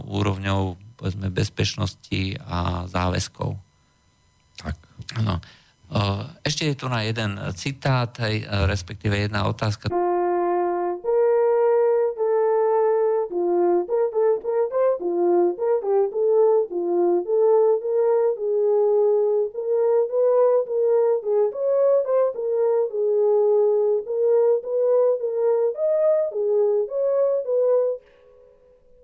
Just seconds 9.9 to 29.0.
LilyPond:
\new Staff \with { instrumentName = "horn" } { \time 4/4 \tempo 4 = 106 f'2 ais'2 | a'2 f'4 ais'8 a'8 | ais'8 c''8 f'4 ais'8 g'8 a'4 | f'4 a'4 ais'4 gis'4~ |
gis'4 ais'4 b'4 ais'4 | gis'8 cis''4 c''8 ais'4 gis'4~ | gis'4 ais'4 b'4 ais'4 | dis''4 gis'4 cis''4 b'4 | }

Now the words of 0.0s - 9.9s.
úrovňou povedzme, bezpečnosti a záväzkov. Tak. No. Ešte je tu na jeden citát, hej, respektíve jedna otázka,